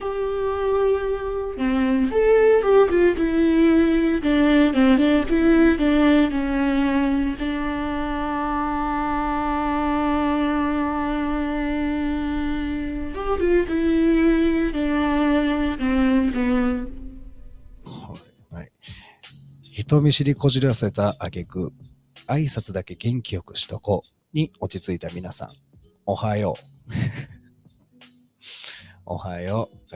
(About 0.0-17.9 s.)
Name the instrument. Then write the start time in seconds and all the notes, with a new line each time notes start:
viola
0.00 G4
1.57 C4
2.11 A4
2.62 G4
2.89 F4
3.16 E4
4.22 D4
4.73 C4
4.97 D4
5.29 E4
5.78 D4
6.30 C#4
7.39 D4
13.14 G4
13.40 F4
13.67 E4
14.73 D4
15.78 C4
16.33 B3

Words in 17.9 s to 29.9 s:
はい。人見知りこじらせた挙句、挨拶だけ元気よくしとこうに落ち着いた皆さん。おはよう。おはよう。